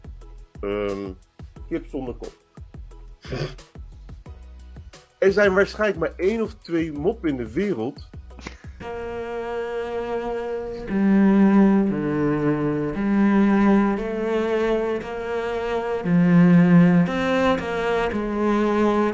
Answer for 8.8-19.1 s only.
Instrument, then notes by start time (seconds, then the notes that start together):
cello
8.80 A#3
10.89 G3
11.90 D3
12.95 G3
13.97 A3
15.01 A#3
16.04 F3
17.06 C4
17.58 A#3
18.12 G#3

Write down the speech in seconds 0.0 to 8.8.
ehm, kip zonder kop. Er zijn waarschijnlijk maar één of twee moppen in de wereld